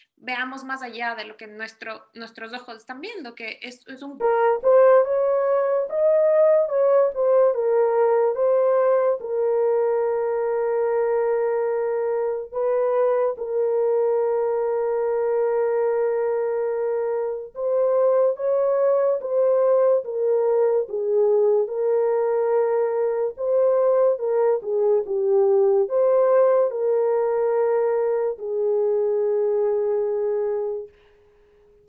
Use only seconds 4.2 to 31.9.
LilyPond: \new Staff \with { instrumentName = "horn" } { \time 4/4 \tempo 4 = 72 ais'8 c''8 cis''4 dis''4 cis''8 c''8 | ais'4 c''4 ais'2~ | ais'2 b'4 ais'4~ | ais'1 |
c''4 cis''4 c''4 ais'4 | gis'4 ais'2 c''4 | ais'8 gis'8 g'4 c''4 ais'4~ | ais'4 gis'2. | }